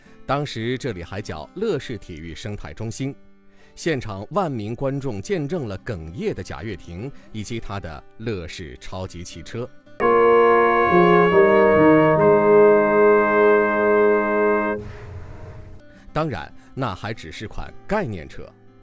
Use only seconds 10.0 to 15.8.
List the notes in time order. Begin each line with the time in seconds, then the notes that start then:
10.00 A#3 F4 A#4 C#5
10.89 F3 G#4
11.30 G3 D#4 A#4
11.76 D#3
12.16 G#3 G#4 C5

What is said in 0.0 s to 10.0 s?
当时这里还叫乐视体育生态中心，现场万名观众见证了哽咽的贾跃亭以及他的乐视超级汽车。